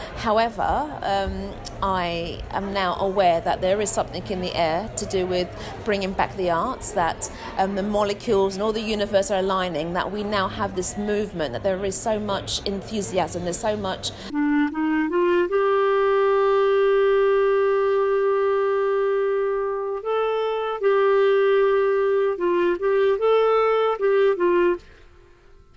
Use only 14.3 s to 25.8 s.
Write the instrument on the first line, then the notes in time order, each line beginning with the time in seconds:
clarinet
14.30 D4
14.71 D#4
15.09 F4
15.48 G4
20.02 A4
20.81 G4
22.37 F4
22.79 G4
23.18 A4
23.99 G4
24.36 F4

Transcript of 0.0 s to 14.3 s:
However, um, I am now aware that there is something in the air to do with bringing back the arts, that um, the molecules and all the universe are aligning, that we now have this movement, that there is so much enthusiasm, there's so much